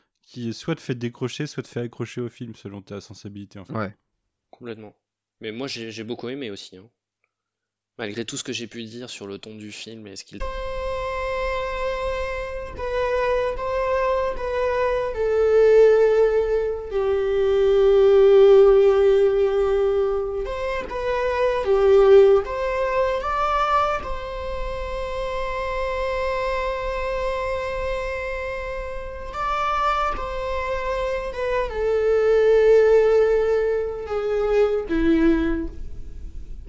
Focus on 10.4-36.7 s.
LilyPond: \new Staff \with { instrumentName = "viola" } { \time 4/4 \tempo 4 = 76 c''2. b'4 | c''4 b'4 a'2~ | a'16 g'2.~ g'8.~ | g'8. c''8 b'4 g'4 c''8.~ |
c''16 d''4 c''2~ c''8.~ | c''1 | d''4 c''4. b'8 a'4~ | a'2 gis'4 e'4 | }